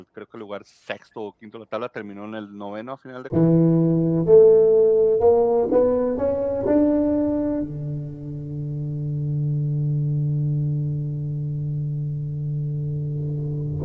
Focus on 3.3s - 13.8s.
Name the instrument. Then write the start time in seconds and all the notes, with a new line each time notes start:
tuba
3.32 E3
4.25 A3
5.20 A#3
5.71 B3
6.17 C#4
6.66 D4
7.61 D3